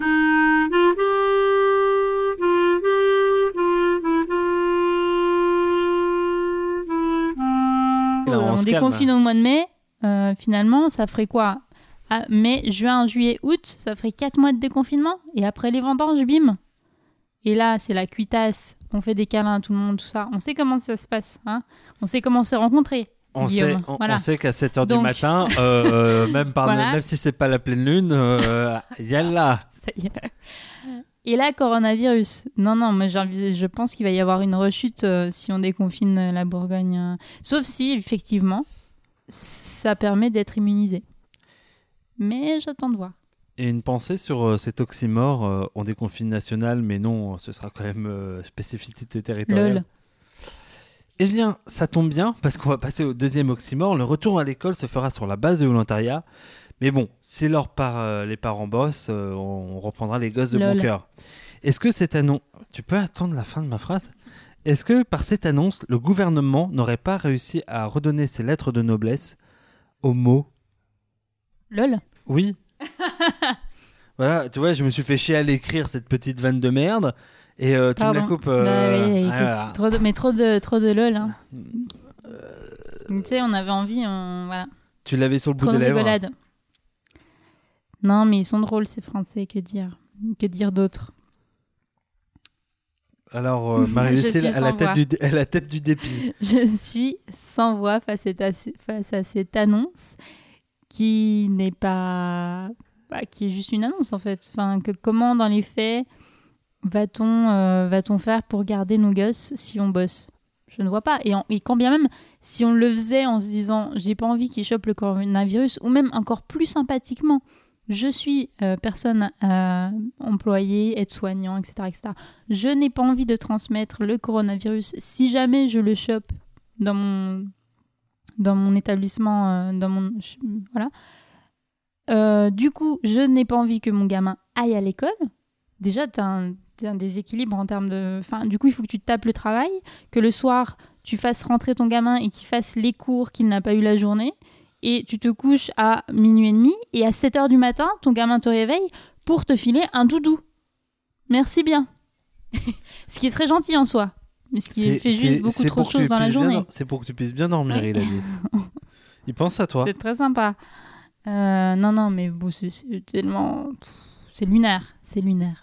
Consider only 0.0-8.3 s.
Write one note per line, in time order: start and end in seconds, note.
0.00 0.70 D#4
0.70 0.93 F4
0.96 2.37 G4
2.38 2.80 F4
2.80 3.51 G4
3.53 4.00 F4
4.00 4.24 E4
4.27 6.86 F4
6.86 7.33 E4
7.34 8.26 C4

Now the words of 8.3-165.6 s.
hein, euh, on, on se calme. déconfine au mois de mai. Euh, finalement, ça ferait quoi? Ah, Mai, juin, juillet, août, ça ferait 4 mois de déconfinement. Et après les vendanges, bim. Et là, c'est la cuitasse. On fait des câlins à tout le monde, tout ça. On sait comment ça se passe. Hein on sait comment c'est rencontré. On Guillaume, sait, on, voilà. on sait qu'à 7h du Donc- matin, euh, même, par, Voilà. même si c'est pas la pleine lune, euh, y a là. Ça y est. Et là, coronavirus. Non, non, mais je pense qu'il va y avoir une rechute euh, si on déconfine euh, la Bourgogne. euh. Sauf si, effectivement, ça permet d'être immunisé. Mais j'attends de voir. Et une pensée sur euh, cet oxymore, euh, on déconfine national, mais non, ce sera quand même euh, spécificité territoriale. Lol. Eh bien, ça tombe bien, parce qu'on va passer au deuxième oxymore. Le retour à l'école se fera sur la base de volontariat. Mais bon, si leur par, euh, les parents bossent, euh, on reprendra les gosses de Lol. bon cœur. Est-ce que cette annonce... Tu peux attendre la fin de ma phrase? Est-ce que par cette annonce, le gouvernement n'aurait pas réussi à redonner ses lettres de noblesse au mot? Lol. Oui. voilà, tu vois, je me suis fait chier à l'écrire cette petite vanne de merde. Et euh, tu me la coupes. euh, Bah oui, écoute, ah, trop de- mais trop de, trop de lol. Hein. Euh, Tu sais, on avait envie, on, voilà. Tu l'avais sur le bout Trop de des lèvres. Non, mais ils sont drôles, ces Français, que dire Que dire d'autre? Alors, euh, Marie-Lucille a la, tête du, a la tête du dépit. Je suis sans voix face à, face à cette annonce qui n'est pas. bah, qui est juste une annonce, en fait. Enfin, que comment, dans les faits, va-t-on euh, va-t-on faire pour garder nos gosses si on bosse? Je ne vois pas. Et, quand bien même, si on le faisait en se disant j'ai pas envie qu'ils chopent le coronavirus, ou même encore plus sympathiquement, je suis euh, personne euh, employée, aide-soignant, etc., etc. Je n'ai pas envie de transmettre le coronavirus. Si jamais je le chope dans mon dans mon établissement, euh, dans mon voilà. Du coup, je n'ai pas envie que mon gamin aille à l'école. Déjà, t'as un, t'as un déséquilibre en termes de. Enfin, du coup, il faut que tu tapes le travail, que le soir tu fasses rentrer ton gamin et qu'il fasse les cours qu'il n'a pas eu la journée. Et tu te couches à minuit et demi et à 7 heures du matin, ton gamin te réveille pour te filer un doudou. Merci bien. ce qui est très gentil en soi. Mais ce qui fait juste beaucoup trop de choses dans la journée. C'est pour que tu puisses bien dormir, Oui. il a dit. Il pense à toi. C'est très sympa. Euh, non, non, mais bon, c'est- tellement. C'est lunaire. C'est lunaire,